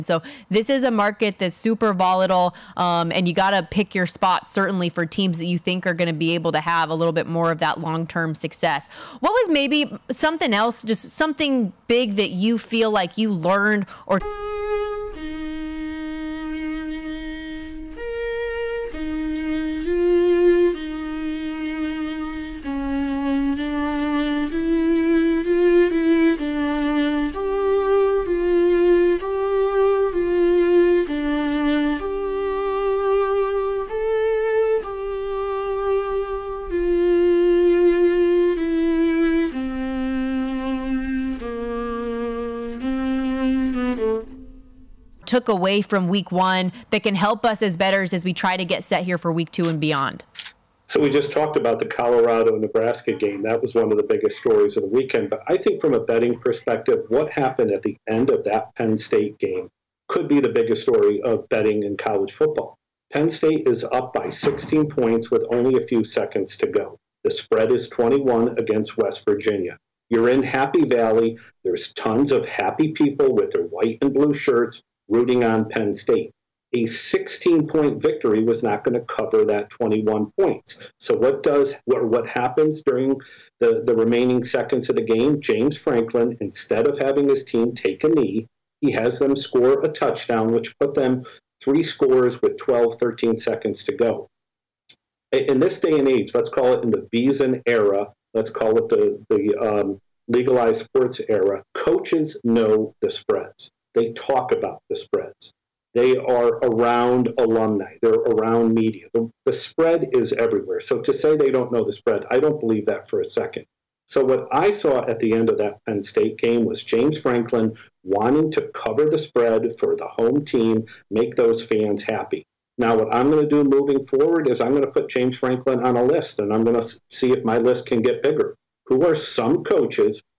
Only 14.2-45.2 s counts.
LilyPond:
\new Staff \with { instrumentName = "viola" } { \time 4/4 \tempo 4 = 64 gis'4 dis'2. | ais'4 dis'4 f'4 dis'4~ | dis'4 cis'4 d'4 e'4 | f'8 e'8 d'4 g'4 f'4 |
g'4 f'4 d'4 g'4~ | g'4 a'4 g'2 | f'2 e'4 c'4~ | c'4 ais4. c'4 b16 a16 | }